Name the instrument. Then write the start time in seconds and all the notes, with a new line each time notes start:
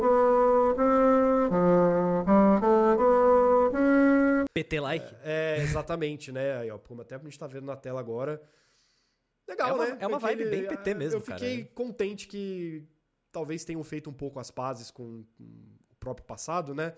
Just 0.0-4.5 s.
bassoon
0.00 B3
0.76 C4
1.49 F3
2.26 G3
2.60 A3
2.96 B3
3.71 C#4